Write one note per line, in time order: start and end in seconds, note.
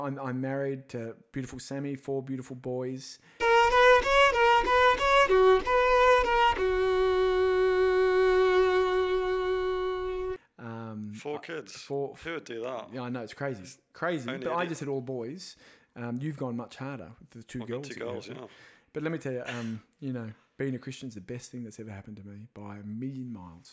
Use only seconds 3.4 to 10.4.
3.40 3.70 A#4
3.70 4.01 B4
4.03 4.32 C#5
4.32 4.63 A#4
4.65 4.97 B4
4.98 5.28 C#5
5.28 5.60 F#4
5.65 6.24 B4
6.24 6.55 A#4
6.57 10.36 F#4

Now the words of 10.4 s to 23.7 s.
Um, Four kids. four- Who would do that? yeah, I know it's crazy, crazy. Only But I just had all boys. Um, you've gone much harder with the two I've got girls. two have. yeah. But let me tell you, um, you know, being a Christian is the best thing that's ever happened to me by a million miles.